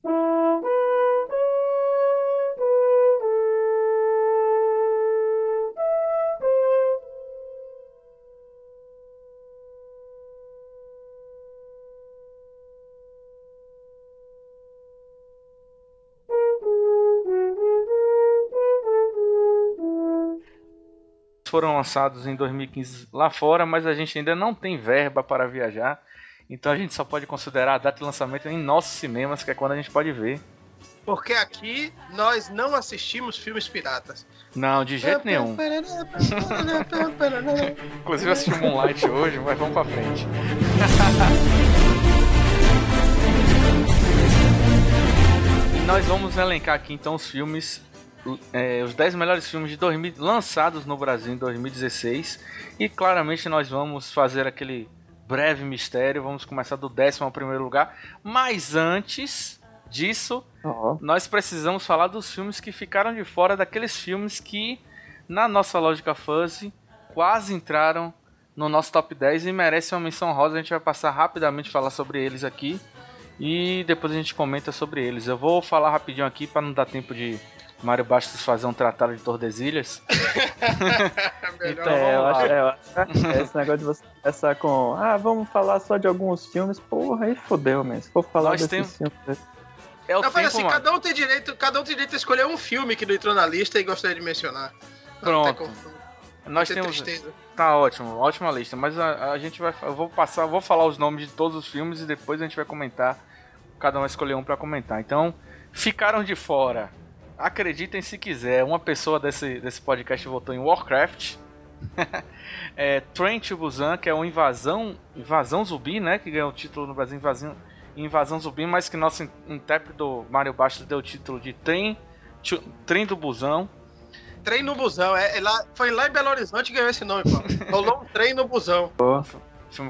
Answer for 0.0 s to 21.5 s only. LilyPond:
\new Staff \with { instrumentName = "horn" } { \time 4/4 \tempo 4 = 94 e'4 b'4 cis''2 | b'4 a'2.~ | a'4 e''4 c''4 b'4~ | b'1~ |
b'1~ | b'1~ | b'4. ais'8 gis'4 fis'8 gis'8 | ais'4 b'8 a'8 gis'4 e'4 | }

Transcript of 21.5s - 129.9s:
foram lançados em 2015 lá fora, mas a gente ainda não tem verba para viajar. Então a gente só pode considerar a data de lançamento em nossos cinemas, que é quando a gente pode ver. Porque aqui nós não assistimos filmes piratas. Não, de jeito nenhum. Inclusive eu assisti Moonlight hoje, mas vamos pra frente. Nós vamos elencar aqui então os filmes, é, os 10 melhores filmes de 2000, lançados no Brasil em 2016. E claramente nós vamos fazer aquele breve mistério. Vamos começar do décimo ao primeiro lugar. Mas antes disso, Ó, nós precisamos falar dos filmes que ficaram de fora daqueles filmes que, na nossa lógica fuzzy, quase entraram no nosso top 10 e merecem uma menção rosa. A gente vai passar rapidamente a falar sobre eles aqui e depois a gente comenta sobre eles. Eu vou falar rapidinho aqui para não dar tempo de Mário Bastos fazer um tratado de Tordesilhas. Então, é, eu acho, é, eu acho- é esse negócio de você começar com. Ah, vamos falar só de alguns filmes. Porra, aí fodeu, mesmo. Se for falar Nós desses temos- filmes. É o Não, tempo, assim, mano. cada um tem direito, cada um tem direito a escolher um filme que não entrou na lista e gostaria de mencionar. Pronto. Nós temos tristeza. Tá ótimo, ótima lista. Mas a, a gente vai. Eu vou passar, eu vou falar os nomes de todos os filmes e depois a gente vai comentar cada um vai escolher um para comentar. Então, ficaram de fora. Acreditem se quiser, uma pessoa desse, desse podcast votou em Warcraft. é, Train to Busan, que é uma invasão, invasão zumbi, né? Que ganhou o título no Brasil, invasão, invasão zumbi, mas que nosso intérprete do Mario Bastos deu o título de Trem, Trem do Busão. Trem no Busão, é, é, lá, foi lá em Belo Horizonte que ganhou esse nome, pô. Rolou um trem no Busão. Filme